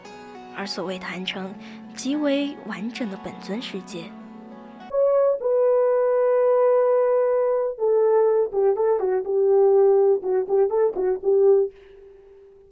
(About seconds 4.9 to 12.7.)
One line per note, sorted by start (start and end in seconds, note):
4.90 5.38 C#5
5.40 7.78 B4
7.78 8.50 A4
8.52 8.76 G4
8.76 8.99 A4
8.99 9.24 F#4
9.24 10.21 G4
10.22 10.46 F#4
10.48 10.69 G4
10.69 10.93 A4
10.95 11.19 F#4
11.22 11.71 G4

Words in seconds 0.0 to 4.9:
而所谓坛城，即为完整的本尊世界，